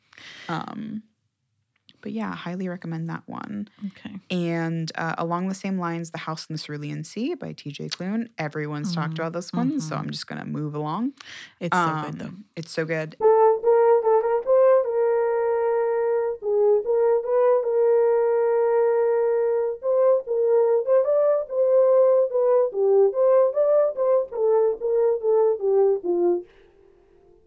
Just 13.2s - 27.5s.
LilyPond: \new Staff \with { instrumentName = "horn" } { \time 4/4 \tempo 4 = 145 a'4 ais'4 a'8 ais'8 c''4 | ais'2.~ ais'8. gis'16~ | gis'8. ais'4 b'4 ais'4~ ais'16~ | ais'1 |
c''4 ais'4. c''8 d''4 | c''2 b'4 g'4 | c''4 d''4 c''8. ais'16 a'4 | ais'4 a'4 g'4 f'4 | }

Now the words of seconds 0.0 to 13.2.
Um, but yeah, highly recommend that one. Okay. And uh, along the same lines, The House in the Cerulean Sea by TJ Klune. Everyone's talked Mhm, about this one, so mhm. I'm just gonna move along. It's so good though. Um, It's so good.